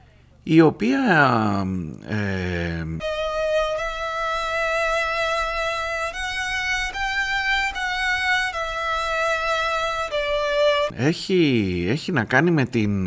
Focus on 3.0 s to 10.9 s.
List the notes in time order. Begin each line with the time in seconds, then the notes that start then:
3.00 D#5
3.78 E5
6.13 F#5
6.93 G5
7.74 F#5
8.52 E5
10.10 D5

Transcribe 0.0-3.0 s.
η οποία ε,